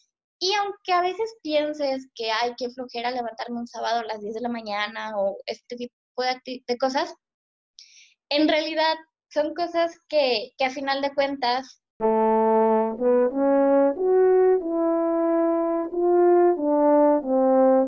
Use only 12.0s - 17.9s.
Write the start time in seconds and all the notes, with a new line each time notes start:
12.00 A3
12.98 B3
13.30 C#4
13.96 F#4
14.60 E4
15.92 F4
16.57 D4
17.22 C4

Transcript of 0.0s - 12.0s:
Y aunque a veces pienses que hay que flojera levantarme un sábado a las 10 de la mañana o este tipo de, cosas, en realidad son cosas que, que, a final de cuentas